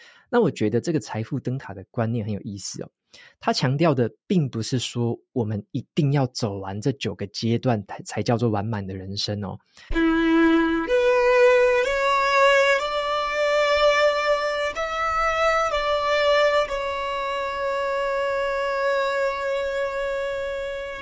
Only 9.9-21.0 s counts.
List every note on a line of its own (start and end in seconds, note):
9.94 10.87 E4
10.87 11.84 B4
11.84 12.79 C#5
12.79 14.72 D5
14.75 15.71 E5
15.71 16.67 D5
16.68 21.02 C#5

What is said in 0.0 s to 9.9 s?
那我觉得这个财富灯塔的观念很有意思哦。他强调的并不是说我们一定要走完这九个阶段才才叫做完满的人生哦，